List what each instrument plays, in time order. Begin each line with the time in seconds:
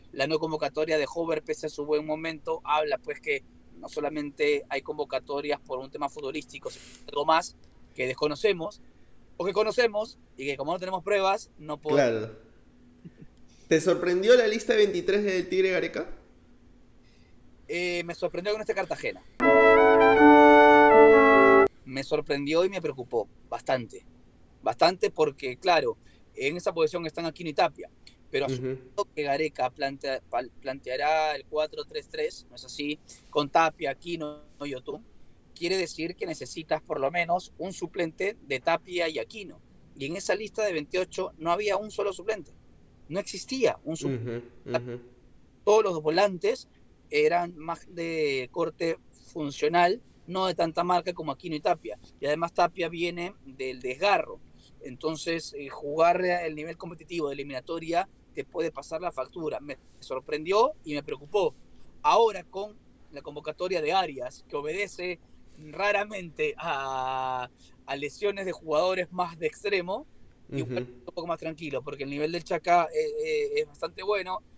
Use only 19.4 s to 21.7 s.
19.40 tuba C#4, trombone E4, horn A4, trumpet E5
19.77 trumpet F#5
20.00 trumpet G5
20.16 tuba D4, trombone D4, trumpet F#5
20.90 tuba A3, trumpet E5
21.10 trombone C#4
21.31 horn G4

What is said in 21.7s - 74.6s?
Me sorprendió y me preocupó bastante. Bastante porque, claro, en esa posición están Aquino y Tapia. Pero asumiendo uh -huh. que Gareca plantea, planteará el 4-3-3, ¿no es así? Con Tapia, Aquino y Otún. Quiere decir que necesitas por lo menos un suplente de Tapia y Aquino. Y en esa lista de 28 no había un solo suplente. No existía un suplente. Uh -huh. Uh -huh todos los volantes eran más de corte funcional, no de tanta marca como Aquino y Tapia. Y además Tapia viene del desgarro. Entonces, eh, jugar el nivel competitivo de eliminatoria te puede pasar la factura. Me sorprendió y me preocupó. Ahora con la convocatoria de Arias, que obedece raramente a, a lesiones de jugadores más de extremo, uh -huh. y un poco más tranquilo, porque el nivel del Chaca eh, eh, es bastante bueno